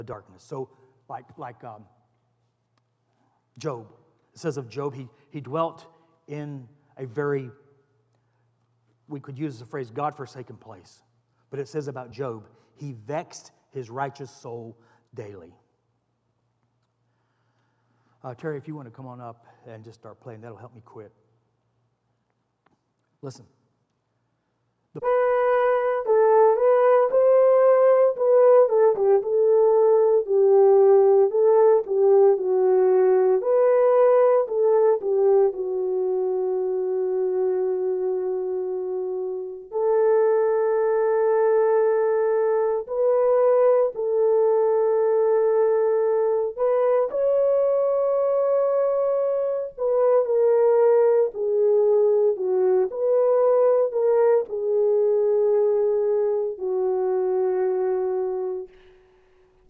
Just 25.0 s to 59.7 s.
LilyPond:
\new Staff \with { instrumentName = "horn" } { \time 4/4 \tempo 4 = 57 b'4 a'8 b'8 c''4 b'8 a'16 g'16 | a'4 g'4 a'8 g'8 fis'4 | b'4 a'8 g'8 fis'2~ | fis'2 a'2~ |
a'4 b'4 a'2~ | a'8 b'8 cis''2~ cis''8 b'8 | ais'4 gis'4 fis'8 b'4 ais'8 | gis'2 fis'2 | }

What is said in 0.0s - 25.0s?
darkness. So, like, like um, Job, it says of Job, he, he dwelt in a very, we could use the phrase, God forsaken place. But it says about Job, he vexed his righteous soul daily. Uh, Terry, if you want to come on up and just start playing, that'll help me quit. Listen, the